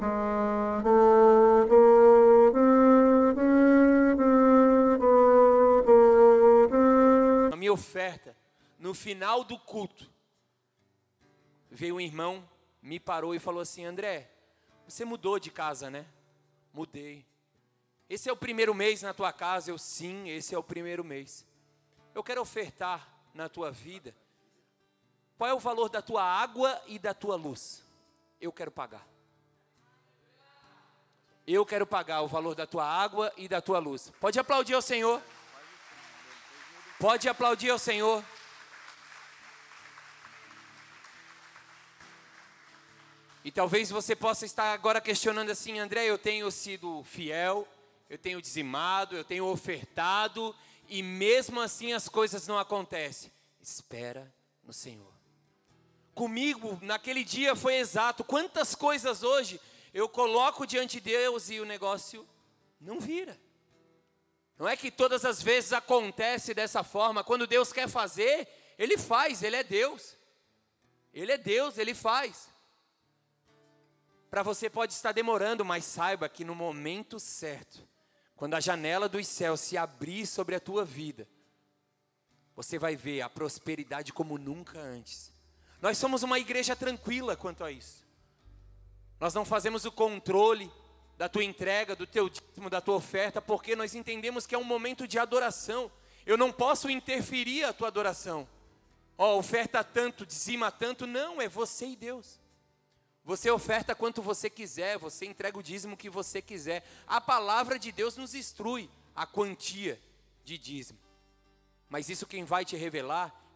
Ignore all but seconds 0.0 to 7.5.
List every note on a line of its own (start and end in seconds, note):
0.00 0.83 G#3
0.83 1.66 A3
1.69 2.52 A#3
2.52 3.34 C4
3.34 4.16 C#4
4.16 4.98 C4
4.98 5.82 B3
5.85 6.69 A#3
6.70 7.51 C4